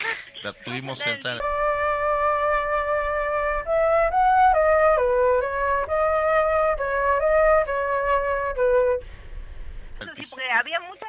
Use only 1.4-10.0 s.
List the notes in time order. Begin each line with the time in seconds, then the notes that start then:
1.40 D5
3.65 E5
4.10 F#5
4.53 D#5
4.97 B4
5.41 C#5
5.87 D#5
6.77 C#5
7.19 D#5
7.66 C#5
8.56 B4